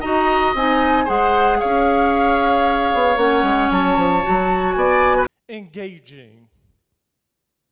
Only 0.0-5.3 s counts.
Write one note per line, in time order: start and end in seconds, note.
0.00 0.54 D#4
0.00 0.55 F#4
0.00 1.04 D#5
0.00 0.53 A#5
0.54 1.06 C4
0.54 1.06 D#4
0.54 1.08 G#5
1.04 1.61 G#3
1.04 3.16 G#4
1.04 1.57 C5
1.04 1.60 F#5
1.59 2.93 C#4
1.59 4.75 C#5
1.59 3.17 F5
2.93 3.16 B3
3.16 3.42 A#3
3.16 4.22 C#4
3.16 3.70 F#5
3.42 3.68 G#3
3.70 3.96 F#3
3.70 4.71 A5
3.96 4.23 F3
4.22 4.75 F#3
4.22 5.27 F#4
4.71 5.27 B3
4.71 5.24 G#5
4.78 5.17 D5
5.17 5.27 B4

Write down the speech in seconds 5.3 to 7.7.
engaging